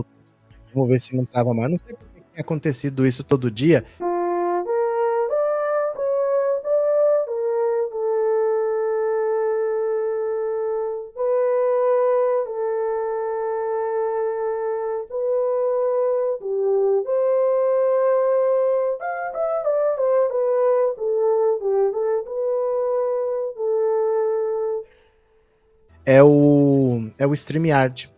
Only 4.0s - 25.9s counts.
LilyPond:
\new Staff \with { instrumentName = "horn" } { \time 4/4 \tempo 4 = 92 f'4 ais'4 d''4 cis''4 | d''4 ais'4 a'2~ | a'2. b'4~ | b'4 a'2.~ |
a'4 b'2 g'4 | c''2. f''8 e''8 | d''8 c''8 b'4 a'4 g'8 a'8 | b'2 a'2 | }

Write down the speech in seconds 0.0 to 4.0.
Vamos ver se não trava mais. Não sei por que tem acontecido isso todo dia.